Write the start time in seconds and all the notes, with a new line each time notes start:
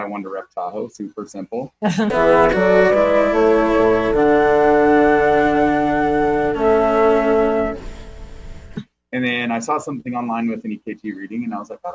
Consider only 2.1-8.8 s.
2.10 E3 B3 G#4 E5
2.52 F#3 F#4 A4 D5
2.89 G#3 E4 B4
3.32 A3 A4 C#5
3.76 A2
4.12 D3 D4 F#5
6.54 A3 C#4 E5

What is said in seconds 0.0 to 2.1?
wanted to rep Tahoe. Super simple.